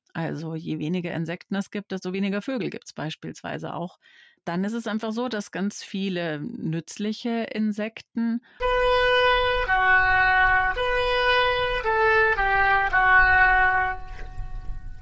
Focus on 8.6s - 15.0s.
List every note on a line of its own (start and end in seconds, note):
8.60 9.67 B4
9.67 10.74 F#4
10.76 11.83 B4
11.83 12.36 A4
12.36 12.90 G4
12.91 13.98 F#4